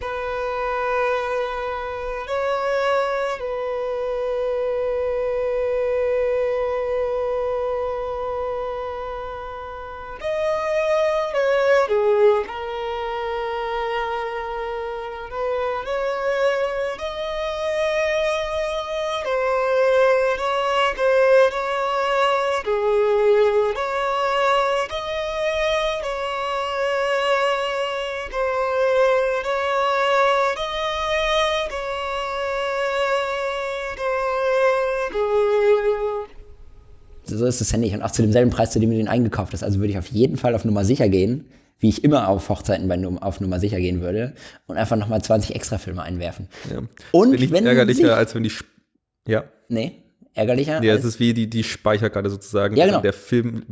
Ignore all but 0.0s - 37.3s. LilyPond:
\new Staff \with { instrumentName = "violin" } { \time 4/4 \tempo 4 = 53 b'2 cis''4 b'4~ | b'1~ | b'4 dis''4 cis''8 gis'8 ais'4~ | ais'4. b'8 cis''4 dis''4~ |
dis''4 c''4 cis''8 c''8 cis''4 | gis'4 cis''4 dis''4 cis''4~ | cis''4 c''4 cis''4 dis''4 | cis''2 c''4 gis'4 | }